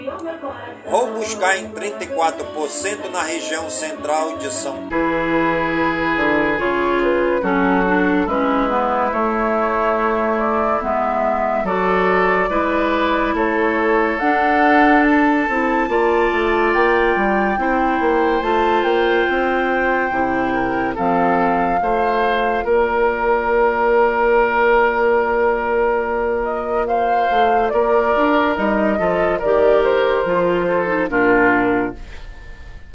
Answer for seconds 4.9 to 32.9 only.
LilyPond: <<
  \new Staff \with { instrumentName = "flute" } { \time 4/4 \tempo 4 = 71 b'2 cis''8 b'8 a'4 | b'4 cis''4. d''8 e''4 | d''2 cis''4 fis''4 | a''2 g''2 |
a''8 g''2~ g''8 f''4~ | f''4 d''2.~ | d''4. dis''8 f''4 d''4 | dis''4 d''8 c''4. ais'4 | }
  \new Staff \with { instrumentName = "oboe" } { \time 4/4 gis'2. fis'4 | e'1 | a'4 b'4 a'2~ | a'4 d''2 c''4~ |
c''2~ c''8 ais'8 a'4 | c''4 ais'2.~ | ais'2 c''4 ais'4~ | ais'8 a'8 ais'4. a'8 f'4 | }
  \new Staff \with { instrumentName = "clarinet" } { \time 4/4 e'2 f'4 cis'8 d'8 | cis'8 b8 a2 b4 | fis'4 e'2 d'4~ | d'8 e'8 f'2 e'4 |
f'2 e'4 c'4 | f'1~ | f'1 | dis'8 f'8 g'4 f'8. dis'16 d'4 | }
  \new Staff \with { instrumentName = "bassoon" } { \time 4/4 e4. d8 cis4 fis4 | gis4 a2 gis4 | fis4 gis4 a4 d'4~ | d'8 c'8 ais8 a8 ais8 g8 c'8 ais8 |
a8 ais8 c'4 c4 f4 | a4 ais2.~ | ais2~ ais8 a8 ais8 d'8 | g8 f8 dis4 f4 ais,4 | }
>>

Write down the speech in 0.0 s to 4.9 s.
Roubos caem 34% na região central de São